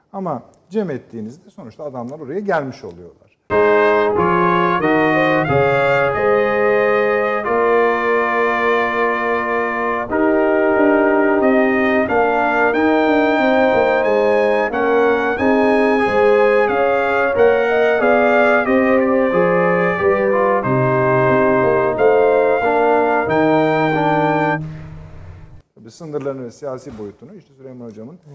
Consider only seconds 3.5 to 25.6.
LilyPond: <<
  \new Staff \with { instrumentName = "trumpet" } { \time 4/4 \tempo 4 = 91 c''4 cis''4 dis''4 f''4 | dis''2 d''2~ | d''2 ais'2 | dis''4 f''4 g''2 |
gis''4 fis''4 gis''2 | f''4 fis''4 f''4 dis''8 d''8~ | d''2 c''2 | f''2 g''2 | }
  \new Staff \with { instrumentName = "horn" } { \time 4/4 gis'2 ais'8 c''8 cis''4 | c''2 ais'2~ | ais'2 g'2~ | g'4 ais'2 c''4~ |
c''4 ais'4 gis'4 c''4 | cis''4. dis''8 d''4 c''4~ | c''4 b'4 g'2 | c''4 ais'2. | }
  \new Staff \with { instrumentName = "trombone" } { \time 4/4 dis'4 f'4 fis'4 gis'4~ | gis'2 f'2~ | f'2 dis'2~ | dis'4 d'4 dis'2~ |
dis'4 cis'4 dis'4 gis'4~ | gis'4 ais'4 gis'4 g'4 | gis'4 g'8 f'8 dis'2~ | dis'4 d'4 dis'4 d'4 | }
  \new Staff \with { instrumentName = "tuba" } { \time 4/4 gis4 f4 dis4 cis4 | gis2 ais2~ | ais2 dis'4 d'4 | c'4 ais4 dis'8 d'8 c'8 ais8 |
gis4 ais4 c'4 gis4 | cis'4 ais4 b4 c'4 | f4 g4 c4 c'8 ais8 | a4 ais4 dis2 | }
>>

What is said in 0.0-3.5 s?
Ama cem ettiğinizde sonuçta adamlar oraya gelmiş oluyorlar.